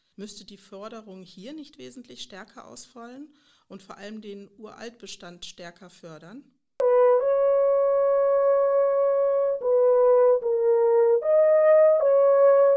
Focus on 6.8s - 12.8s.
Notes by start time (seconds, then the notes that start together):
6.80 B4
7.20 C#5
9.61 B4
10.41 A#4
11.22 D#5
12.00 C#5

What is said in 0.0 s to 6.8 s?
Müsste die Förderung hier nicht wesentlich stärker ausfallen und vor allem den Uraltbestand stärker fördern?